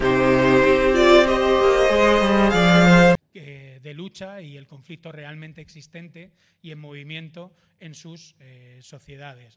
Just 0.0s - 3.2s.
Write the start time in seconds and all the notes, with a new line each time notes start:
0.00 C3 D#4 G4 C5
0.64 C4
0.93 F4 D5
1.25 G4 C5 D#5
1.60 A#3
1.88 G#3 G#4
2.20 G3
2.50 F3 D5 F5
2.85 C5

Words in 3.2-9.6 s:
eh, de lucha y el conflicto realmente existente y en movimiento en sus eh, sociedades.